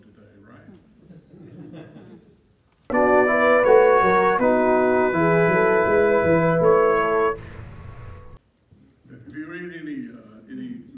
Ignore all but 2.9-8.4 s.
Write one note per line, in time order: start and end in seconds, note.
2.90 3.64 B3
2.90 3.26 D4
2.90 3.29 F#4
2.90 3.64 D5
3.26 3.63 E4
3.26 4.02 B4
3.64 4.02 A3
3.64 4.40 F#4
3.64 4.38 C#5
4.02 4.38 F#3
4.02 4.39 A#4
4.38 5.12 B3
4.38 5.13 D#4
4.38 5.16 F#4
4.38 6.62 B4
5.12 5.48 E3
5.12 7.35 E4
5.12 5.52 G#4
5.48 5.85 F#3
5.48 5.89 A4
5.86 6.23 G#3
5.86 6.99 B4
6.23 6.60 E3
6.60 7.34 A3
6.60 7.37 C#5
6.99 7.36 A4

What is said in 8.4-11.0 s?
if you read any uh, any